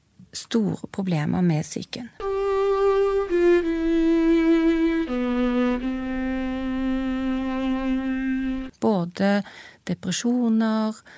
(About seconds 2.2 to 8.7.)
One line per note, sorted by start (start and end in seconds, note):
2.20 3.28 G4
3.29 3.63 F4
3.63 5.07 E4
5.07 5.79 B3
5.80 8.69 C4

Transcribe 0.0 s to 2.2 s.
store problemer med psyken.